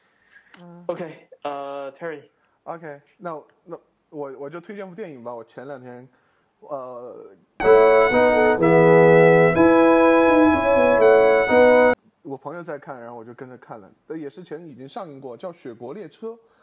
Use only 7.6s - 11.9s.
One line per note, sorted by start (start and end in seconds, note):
7.60 8.10 A3
7.60 8.11 E4
7.60 8.08 C#5
7.60 8.57 F#5
8.10 8.57 B3
8.10 8.59 D#4
8.10 8.33 B4
8.33 8.57 A4
8.57 9.54 E3
8.57 9.54 B3
8.57 9.53 G#4
8.57 9.55 E5
9.53 11.47 E4
9.53 10.27 E4
9.53 10.50 B4
9.53 11.00 G#5
10.27 10.52 D#4
10.52 10.76 C#4
10.52 11.48 C#5
10.76 10.98 B3
10.98 11.46 A3
10.98 11.94 F#5
11.47 11.94 B3
11.47 11.94 D#4
11.47 11.94 B4